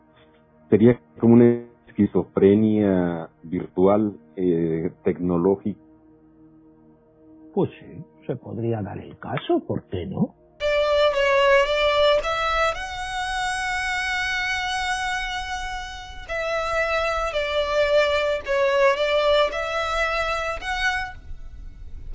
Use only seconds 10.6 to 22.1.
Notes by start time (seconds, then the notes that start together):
10.60 D5
11.14 C#5
11.65 D5
12.23 E5
12.74 F#5
16.28 E5
17.32 D5
18.45 C#5
18.96 D5
19.51 E5
20.60 F#5